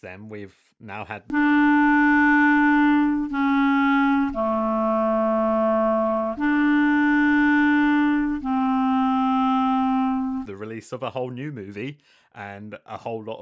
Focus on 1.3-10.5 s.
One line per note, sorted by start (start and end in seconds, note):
1.30 3.30 D4
3.30 4.31 C#4
4.33 6.37 A3
6.37 8.40 D4
8.41 10.44 C4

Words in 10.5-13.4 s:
the release of a whole new movie and a whole lot